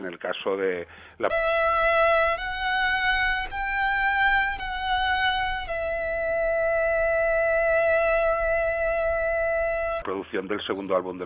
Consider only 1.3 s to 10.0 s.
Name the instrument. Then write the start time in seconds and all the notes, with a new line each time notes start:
violin
1.30 E5
2.37 F#5
3.51 G5
4.58 F#5
5.67 E5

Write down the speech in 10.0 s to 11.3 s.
producción del segundo álbum de